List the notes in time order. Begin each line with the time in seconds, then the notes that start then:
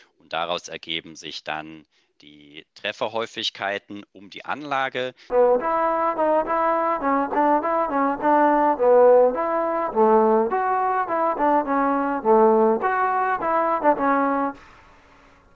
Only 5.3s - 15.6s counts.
5.30 B3
5.60 E4
6.16 D#4
6.46 E4
7.00 C#4
7.34 D4
7.62 E4
7.89 C#4
8.21 D4
8.78 B3
9.34 E4
9.92 A3
10.50 F#4
11.07 E4
11.37 D4
11.65 C#4
12.22 A3
12.82 F#4
13.41 E4
13.81 D4
13.96 C#4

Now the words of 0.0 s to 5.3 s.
und daraus ergeben sich dann die Trefferhäufigkeiten um die Anlage,